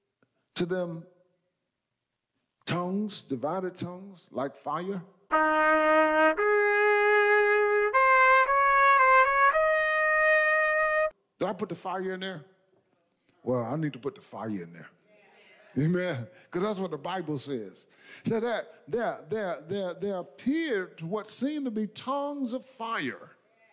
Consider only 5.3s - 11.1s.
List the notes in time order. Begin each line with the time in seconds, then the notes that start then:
5.31 D#4
6.37 G#4
7.93 C5
8.46 C#5
8.98 C5
9.24 C#5
9.52 D#5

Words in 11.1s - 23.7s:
Did I put the fire in there? Well, I need to put the fire in there. Amen. Because that's what the Bible says. So that there, there, there, there appeared to what seemed to be tongues of fire